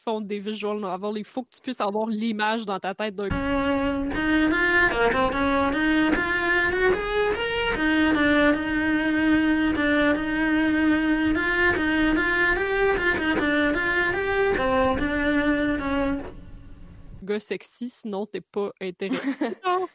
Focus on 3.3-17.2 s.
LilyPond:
\new Staff \with { instrumentName = "cello" } { \time 4/4 \tempo 4 = 149 cis'2 dis'4 f'4 | ais8 c'8 cis'4 dis'4 f'4~ | f'8 fis'8 gis'4 ais'4 dis'4 | d'4 dis'2. |
d'4 dis'2. | f'4 dis'4 f'4 g'4 | f'8 dis'8 d'4 f'4 g'4 | c'4 d'2 cis'4 | }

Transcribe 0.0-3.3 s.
font des visual novels, il faut que tu puisses avoir l'image dans ta tête d'un